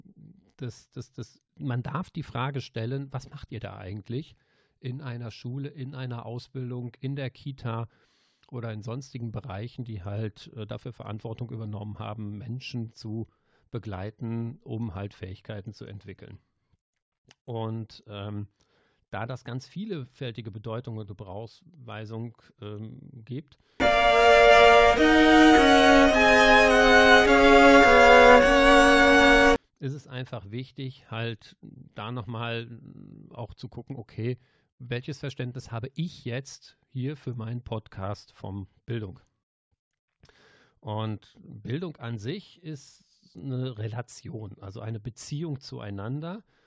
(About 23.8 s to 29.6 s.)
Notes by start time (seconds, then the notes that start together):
23.80 A#3 A#4 D5 F5
24.96 D#4 D#5 F#5
25.56 C#4
26.09 C4 G#4 G#5
26.69 F#5
27.25 C#4 C#5 F5
27.84 B3
28.40 A#3 C#4 F#5